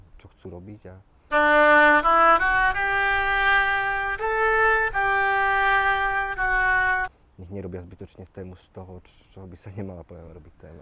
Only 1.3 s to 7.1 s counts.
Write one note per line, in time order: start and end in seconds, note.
1.31 2.03 D4
2.03 2.39 E4
2.39 2.74 F#4
2.74 4.18 G4
4.18 4.90 A4
4.93 6.36 G4
6.36 7.08 F#4